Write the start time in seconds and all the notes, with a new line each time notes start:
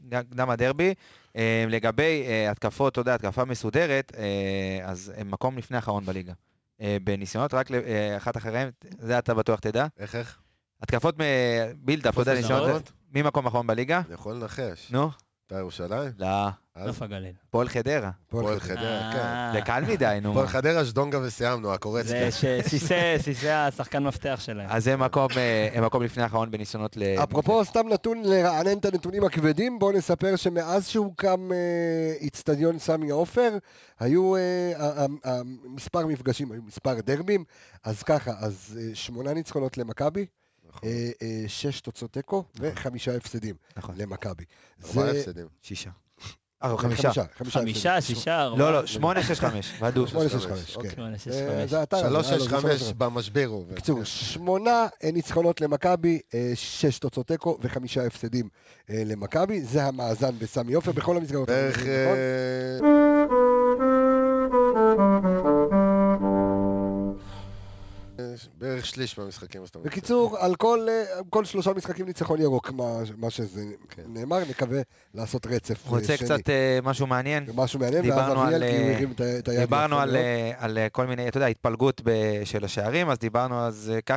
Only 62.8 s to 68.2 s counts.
62.80 D4
63.28 B3
63.77 C4
64.50 B3
64.72 A3
64.96 G3
65.22 F#3
65.42 D3
65.70 G3
66.18 G2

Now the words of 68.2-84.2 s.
שליש מהמשחקים. בקיצור, על כל, כל שלושה משחקים ניצחון ירוק, מה, מה שזה כן. נאמר, נקווה לעשות רצף אה, רוצה שני. קצת משהו מעניין? משהו מעניין, ואז אביאל, על, כי הוא הרים את היד. דיברנו על, כל מיני, אתה יודע, התפלגות ב- של השערים, אז דיברנו, אז אה, קח